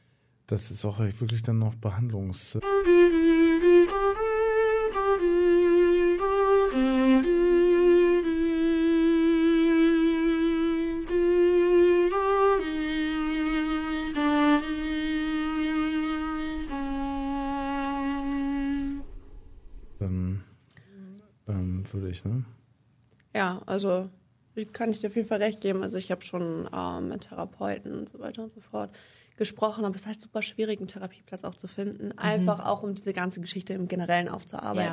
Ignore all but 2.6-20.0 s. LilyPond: \new Staff \with { instrumentName = "viola" } { \time 4/4 \tempo 4 = 117 g'8 f'8 e'4 f'8 g'8 a'4~ | a'8 g'8 f'2 g'4 | c'4 f'2 e'4~ | e'1~ |
e'8 f'2 g'4 dis'8~ | dis'2~ dis'8 d'4 dis'8~ | dis'2.~ dis'8 cis'8~ | cis'1 | }